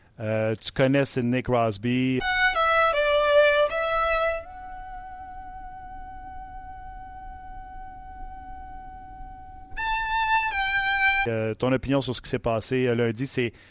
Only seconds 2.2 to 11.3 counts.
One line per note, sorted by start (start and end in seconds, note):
2.20 2.55 F#5
2.55 2.92 E5
2.92 3.68 D5
3.70 4.45 E5
4.45 9.76 F#5
9.76 10.51 A5
10.51 11.26 G5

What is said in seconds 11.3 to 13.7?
Euh, ton opinion sur ce qui s'est passé euh, lundi, c'est,